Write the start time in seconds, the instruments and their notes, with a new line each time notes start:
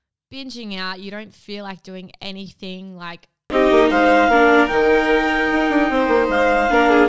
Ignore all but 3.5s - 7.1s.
3.50 bassoon C4, viola D#4, violin G4, clarinet D#5
3.71 bassoon A#3
3.90 bassoon G#3, violin C5, clarinet F5
4.28 bassoon A#3, viola D4, violin A#4
4.67 bassoon D#3, viola D#4, clarinet G5
5.51 bassoon D#4
5.70 bassoon D4
5.90 bassoon C4, violin C5
6.08 bassoon A#3
6.28 bassoon G#3, clarinet F5
6.69 bassoon A#3, viola D4, violin A#4
6.90 violin G#4